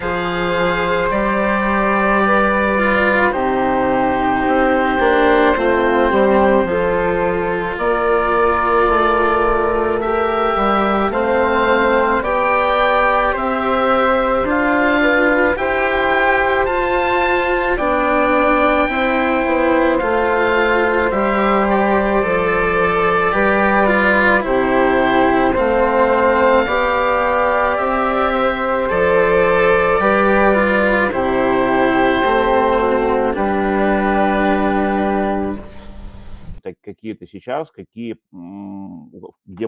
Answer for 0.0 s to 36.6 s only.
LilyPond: <<
  \new Staff \with { instrumentName = "oboe" } { \time 4/4 \tempo 4 = 54 f''4 d''2 c''4~ | c''2. d''4~ | d''4 e''4 f''4 g''4 | e''4 f''4 g''4 a''4 |
g''2 f''4 e''8 d''8~ | d''2 c''4 f''4~ | f''4 e''4 d''2 | c''2 b'2 | }
  \new Staff \with { instrumentName = "flute" } { \time 4/4 c''2 b'4 g'4~ | g'4 f'8 g'8 a'4 ais'4~ | ais'2 c''4 d''4 | c''4. b'8 c''2 |
d''4 c''2.~ | c''4 b'4 g'4 c''4 | d''4. c''4. b'4 | g'4. fis'8 g'2 | }
  \new Staff \with { instrumentName = "cello" } { \time 4/4 gis'4 g'4. f'8 dis'4~ | dis'8 d'8 c'4 f'2~ | f'4 g'4 c'4 g'4~ | g'4 f'4 g'4 f'4 |
d'4 e'4 f'4 g'4 | a'4 g'8 f'8 e'4 c'4 | g'2 a'4 g'8 f'8 | e'4 c'4 d'2 | }
  \new Staff \with { instrumentName = "bassoon" } { \time 4/4 f4 g2 c4 | c'8 ais8 a8 g8 f4 ais4 | a4. g8 a4 b4 | c'4 d'4 e'4 f'4 |
b4 c'8 b8 a4 g4 | f4 g4 c4 a4 | b4 c'4 f4 g4 | c4 a4 g2 | }
>>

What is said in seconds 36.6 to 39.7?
так, какие-то сейчас, какие, где,